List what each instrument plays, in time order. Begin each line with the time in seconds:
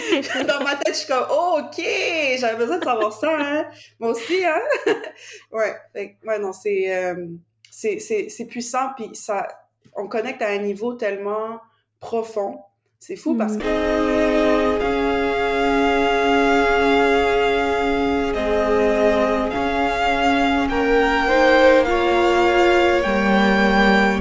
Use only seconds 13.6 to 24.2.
13.60 cello C4, viola D#4, violin G#4 D#5
14.79 viola C#4, cello C#4, violin F5
18.33 viola G#3, cello C4, violin D#5
19.50 viola C#4, cello C#4, violin F5
20.68 cello A#3, violin A#4 G5
21.27 viola D#4, violin C5
21.84 viola F4, violin C#5 F5
23.02 cello G3, viola A#3, violin G5